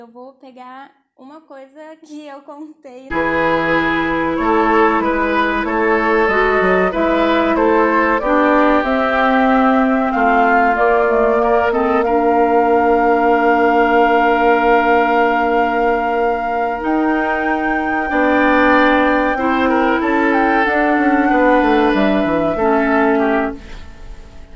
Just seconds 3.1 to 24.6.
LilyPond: <<
  \new Staff \with { instrumentName = "flute" } { \time 4/4 \tempo 4 = 94 b'2 cis''4 b'4 | cis''4 dis''4 e''4 c''4 | d''4 e''2 f''4 | d''4. dis''8 f''2~ |
f''1~ | f''4. g''2~ g''8~ | g''2~ g''8 a''8 g''8 fis''8~ | fis''4. e''2~ e''8 | }
  \new Staff \with { instrumentName = "oboe" } { \time 4/4 gis'2 a'4 b'4 | a'2 b'4 a'4 | g'2. f'4~ | f'4 ais'8 a'8 ais'2~ |
ais'1~ | ais'2.~ ais'8 d''8~ | d''4. c''8 ais'8 a'4.~ | a'8 b'2 a'4 g'8 | }
  \new Staff \with { instrumentName = "clarinet" } { \time 4/4 e'1~ | e'4 fis'4 e'2 | d'4 c'2. | ais8 a8 ais8 c'8 d'2~ |
d'1~ | d'4. dis'2 d'8~ | d'4. e'2 d'8~ | d'2~ d'8 cis'4. | }
  \new Staff \with { instrumentName = "bassoon" } { \time 4/4 e2 a4 gis4 | a4 gis8 fis8 gis4 a4 | b4 c'2 a4 | ais1~ |
ais1~ | ais4. dis'2 b8~ | b4. c'4 cis'4 d'8 | cis'8 b8 a8 g8 e8 a4. | }
>>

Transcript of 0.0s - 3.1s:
eu vou pegar uma coisa que eu contei